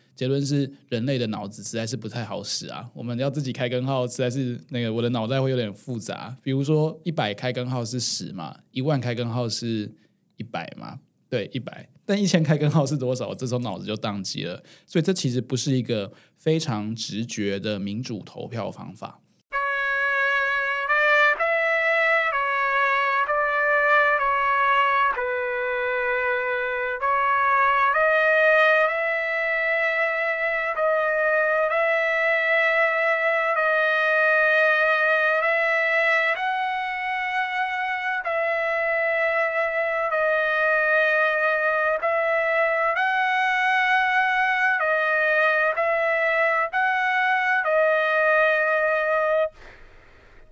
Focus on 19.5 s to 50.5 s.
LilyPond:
\new Staff \with { instrumentName = "trumpet" } { \time 4/4 \tempo 4 = 64 cis''4. d''8 e''4 cis''4 | d''4 cis''4 b'2 | cis''4 dis''4 e''2 | dis''4 e''2 dis''4~ |
dis''4 e''4 fis''2 | e''2 dis''2 | e''4 fis''2 dis''4 | e''4 fis''4 dis''2 | }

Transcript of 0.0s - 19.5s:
结论是人类的脑子实在是不太好使啊。我们要自己开根号，实在是那个我的脑袋会有点复杂。比如说一百开根号是十嘛，一万开根号是一百嘛，对，一百。但一千开根号是多少？这时候脑子就宕机了。所以这其实不是一个非常直觉的民主投票方法。